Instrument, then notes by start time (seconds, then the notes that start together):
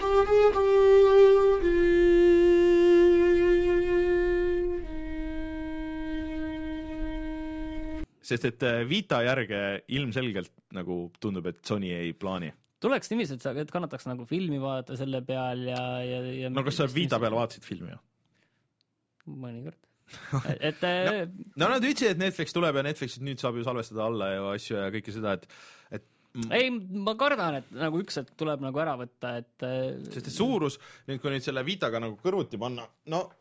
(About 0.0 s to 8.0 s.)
viola
0.00 G4
0.26 G#4
0.53 G4
1.61 F4
4.82 D#4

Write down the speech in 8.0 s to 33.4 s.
sest et äh, Vita järge ilmselgelt nagu tundub, et Sony ei plaani. tuleks niiviisi, et sa, et kannataks nagu filmi vaadata selle peal ja, ja, ja no kas sa Vita peal vaatasid filmi ju? mõnikord et no, no nad ütlesid, et Netflix tuleb ja Netflixit nüüd saab ju salvestada alla ja asju ja kõike seda, et et ei, ma kardan, et nagu üks hetk tuleb nagu ära võtta, et sest et suurus, nüüd kui nüüd selle Vitaga nagu kõrvuti panna, no